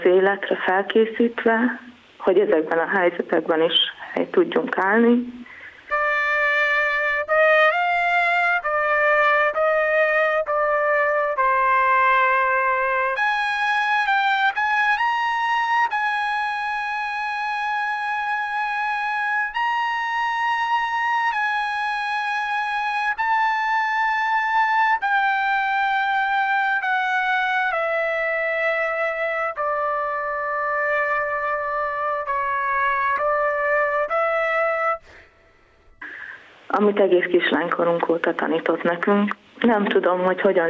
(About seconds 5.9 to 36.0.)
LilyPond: \new Staff \with { instrumentName = "trumpet" } { \time 4/4 \tempo 4 = 66 d''4. dis''8 f''4 d''4 | dis''4 d''4 c''2 | gis''4 g''8 gis''8 ais''4 gis''4~ | gis''2. ais''4~ |
ais''4 gis''2 a''4~ | a''4 g''2 fis''4 | e''2 d''2~ | d''4 cis''4 d''4 e''4 | }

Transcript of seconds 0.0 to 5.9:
életre felkészítve, hogy ezekben a helyzetekben is hely tudjunk állni,